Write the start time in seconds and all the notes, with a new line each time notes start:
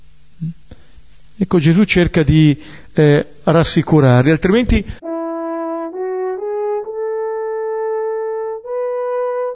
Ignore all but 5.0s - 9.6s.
5.02 E4
5.92 F#4
6.37 G#4
6.84 A4
8.64 B4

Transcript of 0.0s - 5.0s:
Ecco, Gesù cerca di eh, rassicurarli, altrimenti